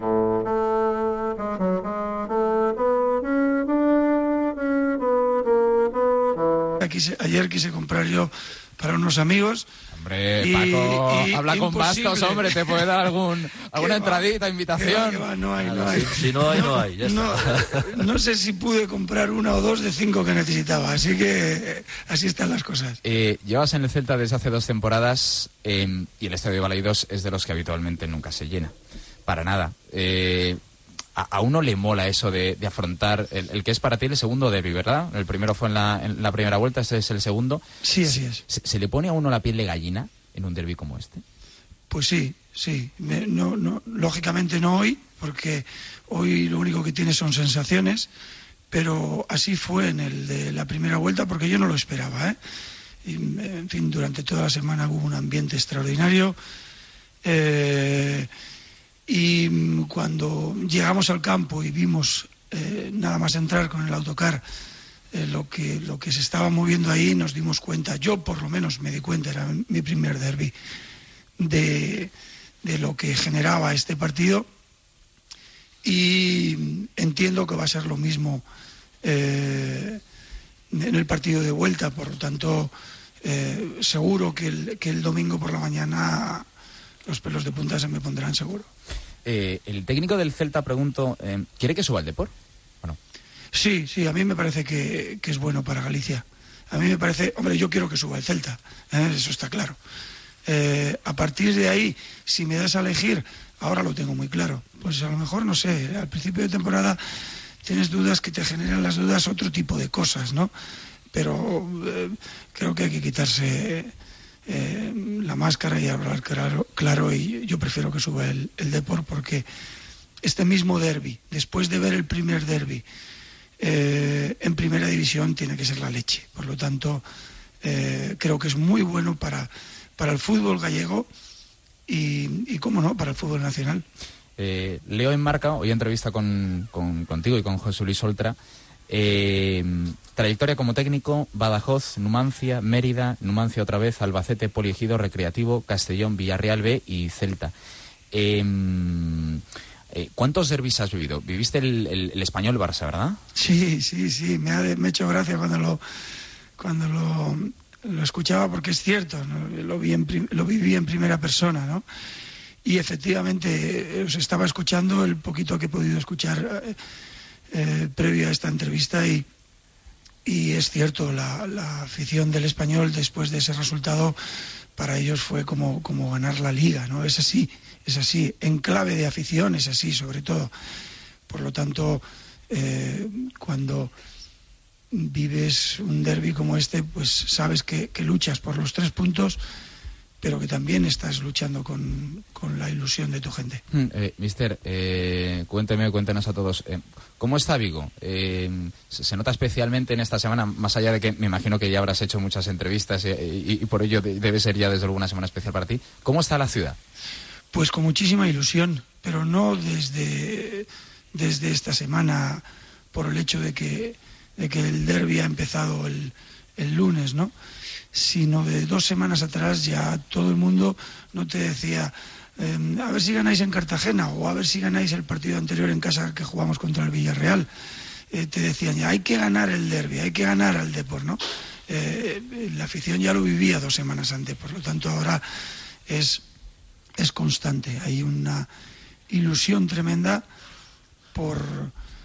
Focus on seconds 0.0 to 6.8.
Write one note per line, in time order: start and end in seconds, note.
0.00 0.44 A2
0.44 1.35 A3
1.37 1.58 G#3
1.58 1.81 F#3
1.82 2.27 G#3
2.27 2.73 A3
2.76 3.21 B3
3.21 3.65 C#4
3.65 4.55 D4
4.55 4.98 C#4
4.98 5.44 B3
5.44 5.90 A#3
5.92 6.35 B3
6.35 6.80 E3